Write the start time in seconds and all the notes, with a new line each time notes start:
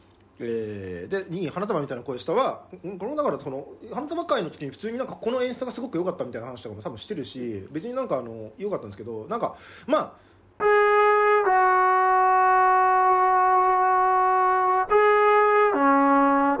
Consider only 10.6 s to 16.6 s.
10.60 G#4
11.45 F#4
14.90 G#4
15.74 C#4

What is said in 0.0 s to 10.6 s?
えーで2位花束みたいな声したはんこのだからその花束会の時に普通になんかこの演出がすごく良かったみたいな話とかも多分してるし別になんかあの良かったんですけどなんかまあ